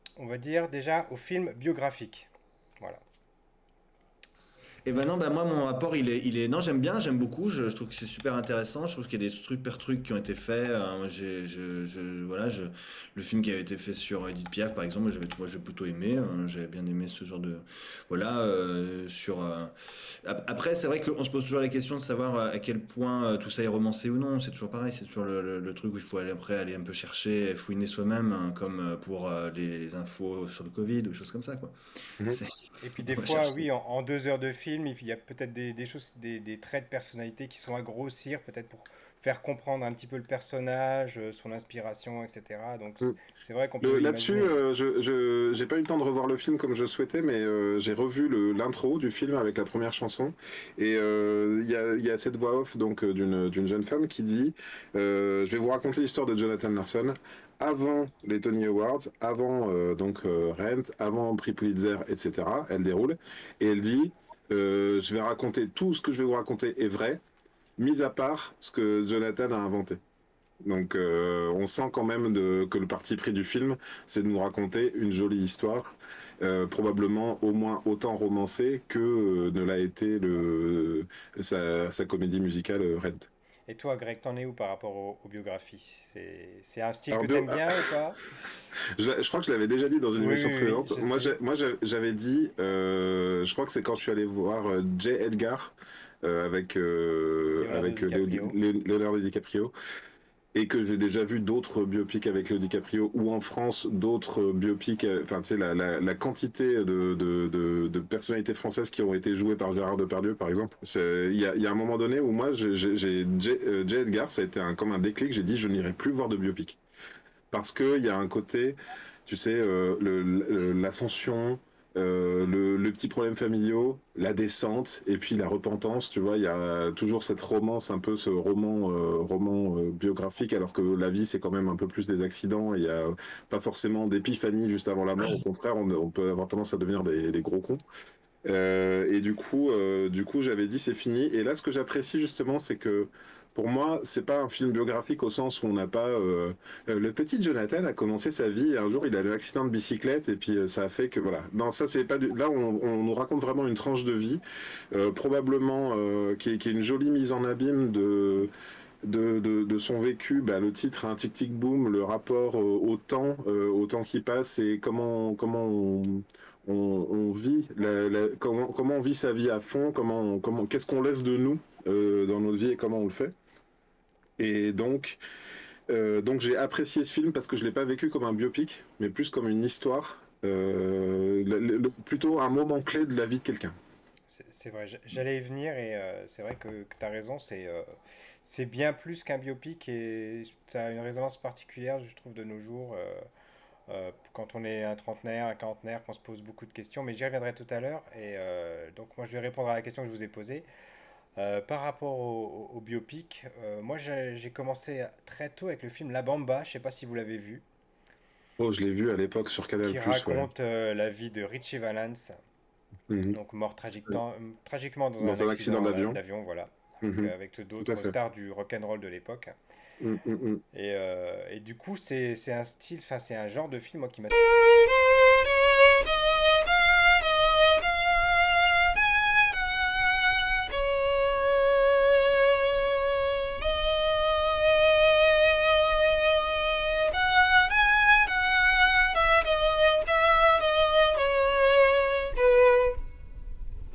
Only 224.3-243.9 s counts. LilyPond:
\new Staff \with { instrumentName = "violin" } { \time 4/4 \tempo 4 = 103 ais'4 c''4 cis''4 dis''4 | f''4 dis''4 f''2 | gis''4 fis''2 cis''4~ | cis''1 |
dis''1~ | dis''2 fis''4 gis''4 | fis''4. e''8 dis''4 e''4 | dis''4 cis''2 b'4 | }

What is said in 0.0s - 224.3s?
on va dire déjà, au film biographique? Voilà. Et ben non, ben moi mon rapport il est, il est, non j'aime bien, j'aime beaucoup, je, je trouve que c'est super intéressant, je trouve qu'il y a des trucs per trucs qui ont été faits, euh, j'ai, je, je- voilà, je, le film qui avait été fait sur Edith Piaf par exemple, moi j'avais, moi j'ai plutôt aimé, hein, j'avais bien aimé ce genre de, voilà, euh, sur, euh, ap- après c'est vrai qu'on se pose toujours la question de savoir euh, à quel point euh, tout ça est romancé ou non, c'est toujours pareil, c'est toujours le, le- le truc où il faut aller après aller un peu chercher, fouiner soi-même, hein, comme euh, pour les infos sur le Covid ou choses comme ça quoi. Mhm. Et puis des fois, oui, en, en deux heures de film, il y a peut-être des, des choses, des, des traits de personnalité qui sont à grossir, peut-être pour faire comprendre un petit peu le personnage, euh, son inspiration, etc. Donc Mm. c'est vrai qu'on peut Là-dessus, euh, je, j'ai pas eu le temps de revoir le film comme je souhaitais, mais euh, j'ai revu l'intro du film avec la première chanson. Et euh, il y a, il y a cette voix off donc d'une d'une jeune femme qui dit Je vais vous raconter l'histoire de Jonathan Larson avant les Tony Awards, avant euh, donc euh, Rent, avant prix Pulitzer, etc. Elle déroule et elle dit euh, Je vais raconter tout ce que je vais vous raconter est vrai, mis à part ce que Jonathan a inventé. Donc on sent quand même que le parti pris du film, c'est de nous raconter une jolie histoire, probablement au moins autant romancée que ne l'a été le, sa, comédie musicale Rent. Et toi, Greg, t'en es où par rapport aux, aux biographies? C'est, un style Alors, que bio- t'aimes bien ou pas? Je, crois que je l'avais déjà dit dans une Oui, émission oui, précédente. Moi, j'avais dit, euh, je crois que c'est quand je suis allé voir euh, J. Edgar euh, avec, euh, avec DiCaprio. Leonardo DiCaprio. Et que j'ai déjà vu d'autres biopics avec Léo DiCaprio ou en France d'autres biopics, euh, enfin tu sais la, la, la quantité de, de, de, de personnalités françaises qui ont été jouées par Gérard Depardieu par exemple. Il y a, il y a un moment donné où moi j'ai J. euh. Edgar, ça a été un, comme un déclic, j'ai dit je n'irai plus voir de biopic. Parce qu'il y a un côté, tu sais, euh, l'ascension, euh, le, petit problème familiaux, la descente et puis la repentance, tu vois, il y a toujours cette romance, un peu ce roman, euh, roman euh, biographique, alors que la vie c'est quand même un peu plus des accidents, il y a pas forcément d'épiphanie juste avant la mort, au contraire, on, on peut avoir tendance à devenir des, des gros cons. et du coup, du coup, j'avais dit c'est fini. Et là, ce que j'apprécie justement, c'est que pour moi, c'est pas un film biographique au sens où on n'a pas. Euh, euh, le petit Jonathan a commencé sa vie et un jour il a eu un accident de bicyclette et puis euh, ça a fait que voilà. Non, ça c'est pas. Du... Là, on, nous raconte vraiment une tranche de vie, probablement qui est, une jolie mise en abîme de. De, son vécu, bah, le titre, un tic tic boom, le rapport au temps, au temps qui passe et comment comment on, on, vit, comment on vit sa vie à fond, comment, comment qu'est-ce qu'on laisse de nous dans notre vie et comment on le fait. Et donc, euh, donc j'ai apprécié ce film parce que je l'ai pas vécu comme un biopic, mais plus comme une histoire, euh, plutôt un moment clé de la vie de quelqu'un. C'est vrai, j'allais y venir et euh, c'est vrai que, tu as raison, c'est c'est bien plus qu'un biopic et ça a une résonance particulière, je trouve, de nos jours. quand on est un trentenaire, un quarantenaire, qu'on se pose beaucoup de questions, mais j'y reviendrai tout à l'heure. Et donc, moi, je vais répondre à la question que je vous ai posée. Euh, par rapport au, biopic, euh, moi j'ai commencé très tôt avec le film La Bamba, je sais pas si vous l'avez vu. Oh, je l'ai vu à l'époque sur Canal+. Qui raconte euh, la vie de Richie Valens, mhm. donc mort tragiquement, tragiquement dans, un, accident, d'avion. voilà, mhm. avec, d'autres stars du rock and roll de l'époque. Mm, mm, mm. et, et, du coup, c'est un style, enfin c'est un genre de film moi, qui m'a